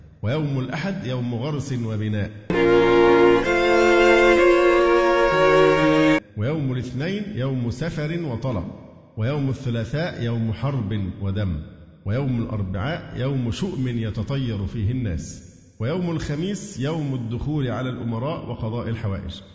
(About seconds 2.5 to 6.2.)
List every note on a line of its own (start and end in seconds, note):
2.50 3.42 A#2
2.50 3.45 C#4
2.50 3.42 F4
2.50 3.45 A#4
3.42 4.37 A3
3.42 5.29 F4
3.42 4.81 C5
3.42 4.37 F5
4.37 5.30 A#3
4.37 6.18 C#5
4.83 6.18 A#4
5.29 6.18 D#3
5.29 5.76 F#4
5.77 6.18 D#4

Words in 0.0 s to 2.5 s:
ويوم الأحد يوم غرس وبناء.